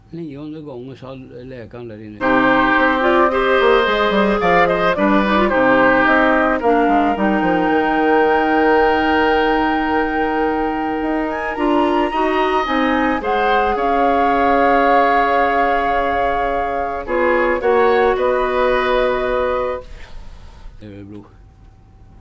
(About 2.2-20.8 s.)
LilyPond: <<
  \new Staff \with { instrumentName = "flute" } { \time 4/4 \tempo 4 = 109 c''4. d''8 dis''2 | f''8 dis''8 d''4 c''4 dis''4 | f''4 g''2.~ | g''1~ |
g''8 gis''8 ais''2 gis''4 | fis''4 f''2.~ | f''2. cis''4 | fis''4 dis''2. | }
  \new Staff \with { instrumentName = "oboe" } { \time 4/4 g'2 c''2 | d''8 c''8 b'4 g'2 | ais'1~ | ais'1~ |
ais'2 dis''2 | c''4 cis''2.~ | cis''2. gis'4 | cis''4 b'2. | }
  \new Staff \with { instrumentName = "clarinet" } { \time 4/4 dis'4. f'8 g'4 gis'4~ | gis'4 d'8 dis'16 f'16 dis'2 | d'4 dis'2.~ | dis'1~ |
dis'4 f'4 fis'4 dis'4 | gis'1~ | gis'2. f'4 | fis'1 | }
  \new Staff \with { instrumentName = "bassoon" } { \time 4/4 c4 c'4. ais8 gis8 g8 | f4 g4 c4 c'4 | ais8 gis8 g8 f8 dis2~ | dis1 |
dis'4 d'4 dis'4 c'4 | gis4 cis'2.~ | cis'2. b4 | ais4 b2. | }
>>